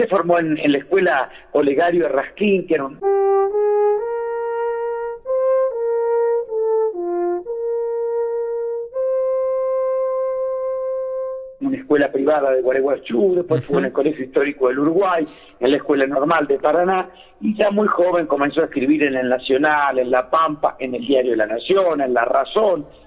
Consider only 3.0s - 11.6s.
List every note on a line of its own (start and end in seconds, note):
3.01 3.50 G4
3.50 3.97 G#4
3.97 5.20 A#4
5.25 5.71 C5
5.71 6.44 A#4
6.48 6.93 A4
6.93 7.42 F4
7.45 8.92 A#4
8.92 11.60 C5